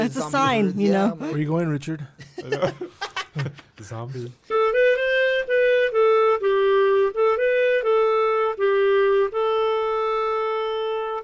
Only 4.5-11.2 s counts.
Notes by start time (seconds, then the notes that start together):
4.50 A4
4.73 B4
4.96 C5
5.47 B4
5.92 A4
6.40 G4
7.14 A4
7.37 B4
7.83 A4
8.57 G4
9.31 A4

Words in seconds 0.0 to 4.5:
It's a sign, verse. you Yeah, know. Like, Where are you going, Richard? Zombie.